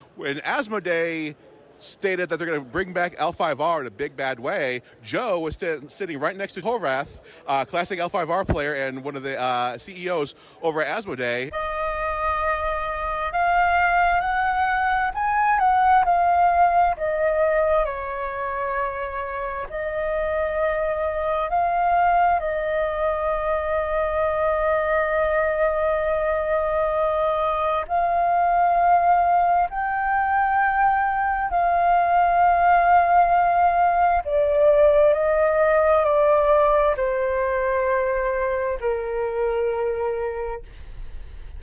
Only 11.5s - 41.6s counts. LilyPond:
\new Staff \with { instrumentName = "flute" } { \time 4/4 \tempo 4 = 66 dis''2 f''4 fis''4 | gis''8 fis''8 f''4 dis''4 cis''4~ | cis''4 dis''2 f''4 | dis''1~ |
dis''2 f''2 | g''2 f''2~ | f''4 d''4 dis''4 d''4 | c''2 ais'2 | }